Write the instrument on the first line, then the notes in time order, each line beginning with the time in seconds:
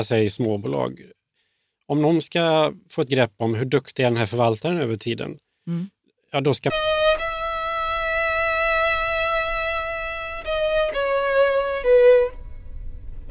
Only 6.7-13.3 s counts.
violin
6.70 D#5
7.18 E5
10.44 D#5
10.93 C#5
11.83 B4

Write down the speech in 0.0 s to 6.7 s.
säg småbolag, om någon ska få ett grepp om hur duktig är den här förvaltaren över tiden, mm ja, då ska